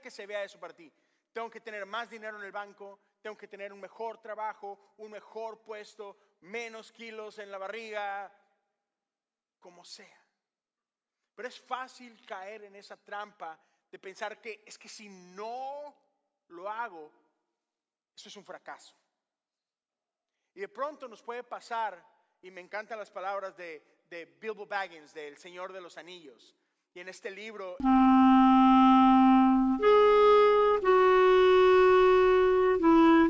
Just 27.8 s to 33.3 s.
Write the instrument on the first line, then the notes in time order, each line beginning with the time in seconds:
clarinet
27.80 C4
29.79 G#4
30.82 F#4
32.79 E4